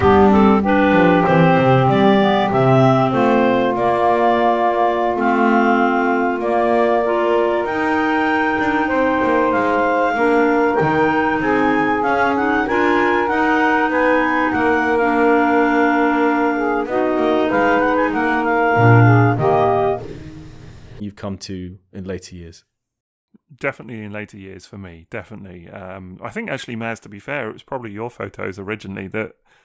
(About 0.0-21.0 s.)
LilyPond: <<
  \new Staff \with { instrumentName = "clarinet" } { \time 4/4 \tempo 4 = 96 g'8 a'8 b'4 c''4 d''4 | e''4 c''4 d''2~ | d''16 f''2 d''4.~ d''16~ | d''16 g''2. f''8.~ |
f''4~ f''16 g''4 gis''4 f''8 fis''16~ | fis''16 gis''4 fis''4 gis''4 fis''8. | f''2. dis''4 | f''8 fis''16 gis''16 fis''8 f''4. dis''4 | }
  \new Staff \with { instrumentName = "saxophone" } { \time 4/4 d'4 g'2.~ | g'4 f'2.~ | f'2.~ f'16 ais'8.~ | ais'2~ ais'16 c''4.~ c''16~ |
c''16 ais'2 gis'4.~ gis'16~ | gis'16 ais'2 b'4 ais'8.~ | ais'2~ ais'8 gis'8 fis'4 | b'4 ais'4. gis'8 g'4 | }
  \new Staff \with { instrumentName = "clarinet" } { \time 4/4 b8 c'8 d'4 c'4. b8 | c'2 ais2~ | ais16 c'2 ais4 f'8.~ | f'16 dis'2.~ dis'8.~ |
dis'16 d'4 dis'2 cis'8 dis'16~ | dis'16 f'4 dis'2~ dis'8. | d'2. dis'4~ | dis'2 d'4 ais4 | }
  \new Staff \with { instrumentName = "double bass" } { \time 4/4 g4. f8 e8 c8 g4 | c4 a4 ais2~ | ais16 a2 ais4.~ ais16~ | ais16 dis'4. d'8 c'8 ais8 gis8.~ |
gis16 ais4 dis4 c'4 cis'8.~ | cis'16 d'4 dis'4 b4 ais8.~ | ais2. b8 ais8 | gis4 ais4 ais,4 dis4 | }
>>